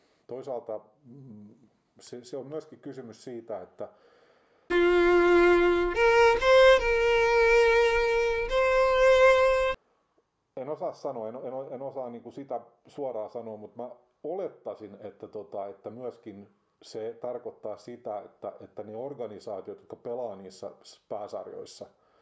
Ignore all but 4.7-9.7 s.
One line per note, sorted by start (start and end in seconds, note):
4.70 5.94 F4
5.94 6.37 A#4
6.40 6.79 C5
6.79 8.48 A#4
8.49 9.75 C5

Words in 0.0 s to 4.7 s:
toisaalta mm, se, se on myöskin kysymys siitä, että